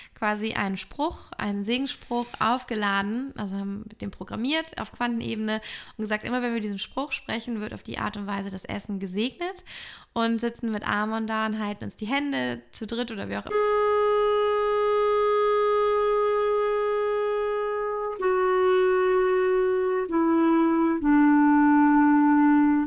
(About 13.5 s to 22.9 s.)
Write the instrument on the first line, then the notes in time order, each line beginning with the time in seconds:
clarinet
13.50 G#4
18.19 F#4
20.08 E4
21.00 D4